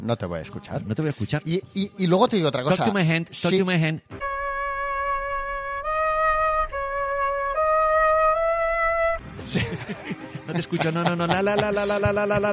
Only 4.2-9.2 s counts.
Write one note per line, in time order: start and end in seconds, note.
4.20 5.82 C#5
5.82 6.66 D#5
6.71 7.54 C#5
7.54 8.34 D#5
8.34 9.17 E5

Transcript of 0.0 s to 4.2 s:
No te voy a escuchar. No te voy a escuchar. Y, y, y luego te digo otra cosa. Talk to my hand, talk Sí, to my hand.